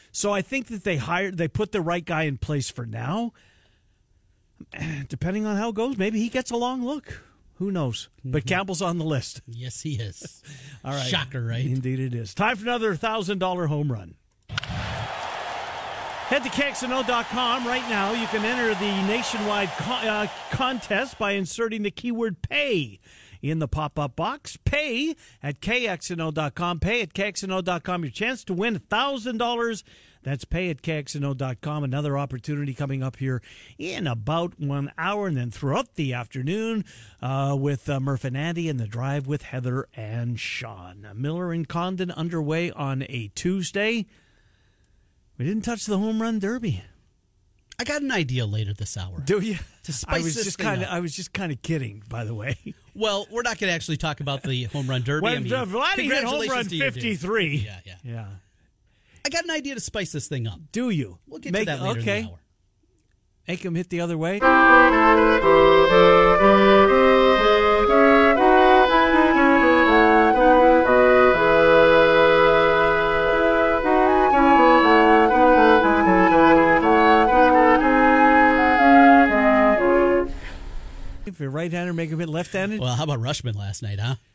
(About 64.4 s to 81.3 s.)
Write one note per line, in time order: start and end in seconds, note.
64.40 64.63 C4
64.40 65.40 E4
64.40 64.91 G4
64.40 65.88 C5
64.66 64.89 B3
64.89 65.39 A3
64.89 65.15 A4
65.15 65.40 B4
65.40 65.88 E3
65.40 65.88 G4
65.40 66.38 C5
65.88 66.38 F3
65.88 66.38 A4
65.88 66.85 D5
66.38 66.89 G3
66.38 67.38 G4
66.38 66.88 B4
66.85 67.37 C4
66.85 67.87 C5
66.85 67.85 D#5
67.37 67.87 G#3
67.37 68.36 G#4
67.87 68.36 C#4
67.87 68.35 C#5
67.87 68.37 E5
68.35 68.88 D#4
68.35 68.85 F#4
68.35 69.34 B4
68.35 68.86 F#5
68.87 70.36 E4
68.87 69.12 E4
68.87 69.87 G#5
69.12 69.34 D#4
69.34 69.59 C#4
69.34 70.33 C#5
69.60 69.85 B3
69.85 70.33 A3
69.85 70.85 F#5
70.33 70.83 B3
70.33 70.58 D#4
70.33 74.30 B4
70.58 70.83 E4
70.83 71.33 B2
70.83 71.33 F#4
70.83 71.33 D#5
71.33 73.31 E3
71.33 73.82 G#4
71.33 73.81 E5
73.32 73.81 E4
73.82 74.31 D#4
73.82 74.32 F#4
73.82 74.06 F#5
74.06 74.80 G#5
74.31 74.55 C#4
74.31 75.29 E4
74.31 75.28 C#5
74.55 74.80 B3
74.82 75.32 A3
74.82 75.81 F#5
75.28 75.55 B3
75.28 75.79 D#4
75.28 76.03 B4
75.55 75.80 A3
75.79 76.05 G#3
75.79 77.27 E4
75.79 76.81 G#5
76.05 76.29 F#3
76.05 76.30 A4
76.30 76.80 E3
76.30 76.55 B4
76.55 76.80 G#4
76.80 77.29 A3
76.80 77.27 C#5
76.80 77.78 F#5
77.27 77.79 B3
77.27 78.78 D#4
77.27 77.51 B4
77.53 77.78 A4
77.78 78.78 C4
77.78 80.27 G#4
77.78 78.52 G#5
78.55 78.77 F#5
78.77 79.27 C#4
78.77 79.28 C#4
78.77 79.26 F5
79.28 79.76 G#3
79.28 79.76 C4
79.28 79.77 D#5
79.76 80.26 C#3
79.76 80.26 F4
79.76 80.27 C#5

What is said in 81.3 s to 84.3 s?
If you're right-hander, make him hit left-handed. Well, how about Rutschman last night, huh?